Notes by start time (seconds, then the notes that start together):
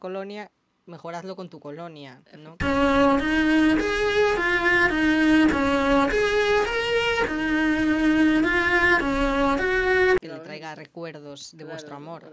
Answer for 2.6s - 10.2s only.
2.61 C#4
3.19 D#4
3.79 G#4
4.37 F4
4.89 D#4
5.52 C#4
6.11 G#4
6.65 A#4
7.27 D#4
8.43 F4
9.00 C#4
9.58 F#4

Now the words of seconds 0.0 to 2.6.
colonia, mejor hazlo con tu colonia, ¿no?